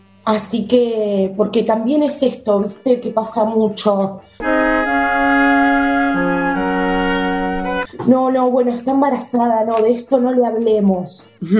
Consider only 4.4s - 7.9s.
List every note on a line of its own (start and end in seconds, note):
4.40 4.85 C4
4.40 4.83 D#4
4.40 6.55 G#4
4.40 4.85 D#5
4.85 6.13 C#4
4.85 7.86 C#4
4.85 6.15 F5
6.13 6.54 F3
6.13 6.54 G#5
6.54 7.84 F#3
6.54 7.63 A#4
6.54 7.84 F#5
7.64 7.85 B4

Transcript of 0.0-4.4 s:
así que, porque también es esto, ¿viste? Que pasa mucho